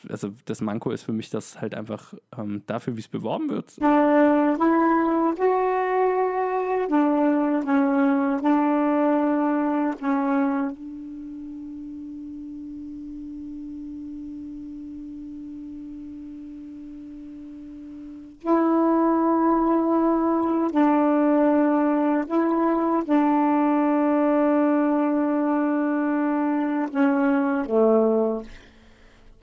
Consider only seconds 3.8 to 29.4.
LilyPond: \new Staff \with { instrumentName = "saxophone" } { \time 4/4 \tempo 4 = 78 d'4 e'4 fis'2 | d'4 cis'4 d'2 | cis'4 d'2.~ | d'1~ |
d'2. e'4~ | e'2 d'2 | e'4 d'2.~ | d'2 cis'4 a4 | }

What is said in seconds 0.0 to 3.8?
Also das Manko ist für mich, dass halt einfach ähm, dafür, wie es beworben wird,